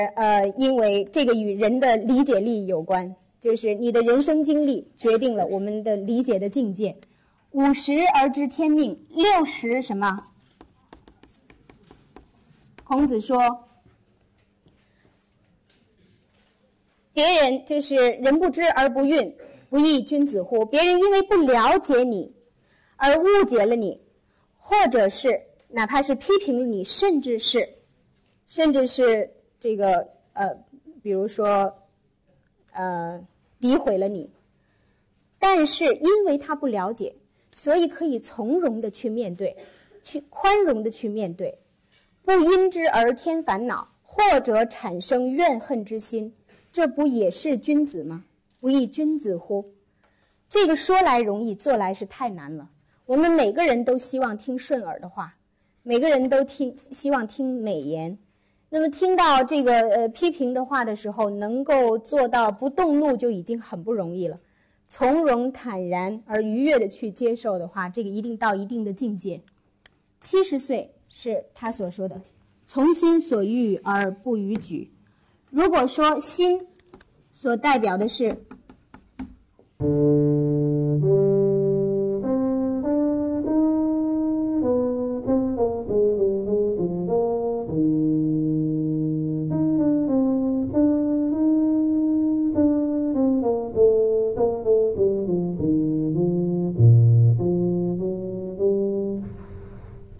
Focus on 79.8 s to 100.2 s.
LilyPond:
\new Staff \with { instrumentName = "tuba" } { \time 4/4 \tempo 4 = 99 d2 g2 | c'4 d'4 dis'2 | b4 c'8 ais8 gis8 g8 gis8 f8 | ais4 dis2. |
dis'8 d'8 c'4 d'4 dis'4~ | dis'4 d'4 c'8 ais8 a4 | ais8 a8 g8 f8 dis4 f4 | ais,4 f4 fis4 g4 | }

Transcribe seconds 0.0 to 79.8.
呃，因为这个与人的理解力有关，就是你的人生经历决定了我们的理解的境界。五十而知天命，六十什么？孔子说，别人就是人不知而不愠，不亦君子乎？别人因为不了解你而误解了你，或者是哪怕是批评了你，甚至是。甚至是这个呃，比如说，呃，诋毁了你，但是因为他不了解，所以可以从容的去面对，去宽容的去面对，不因之而添烦恼，或者产生怨恨之心，这不也是君子吗？不亦君子乎？这个说来容易，做来是太难了。我们每个人都希望听顺耳的话，每个人都听希望听美言。那么听到这个呃批评的话的时候，能够做到不动怒就已经很不容易了。从容坦然而愉悦的去接受的话，这个一定到一定的境界。七十岁是他所说的，从心所欲而不逾矩。如果说心所代表的是